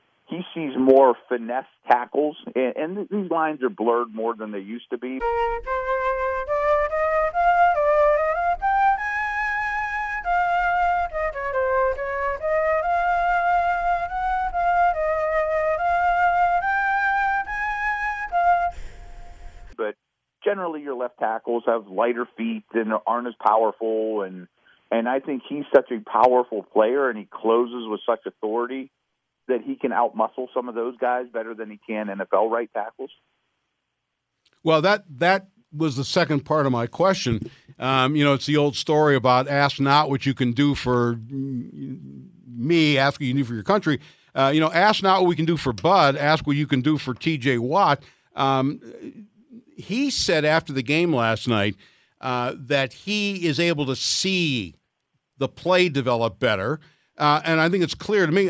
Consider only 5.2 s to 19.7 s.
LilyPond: \new Staff \with { instrumentName = "flute" } { \time 4/4 \tempo 4 = 142 ais'4 c''2 d''4 | dis''4 f''4 d''4 dis''8 f''8 | g''4 gis''2. | f''2 dis''8 cis''8 c''4 |
cis''4 dis''4 f''2~ | f''4 fis''4 f''4 dis''4~ | dis''4 f''2 g''4~ | g''4 gis''2 f''4 | }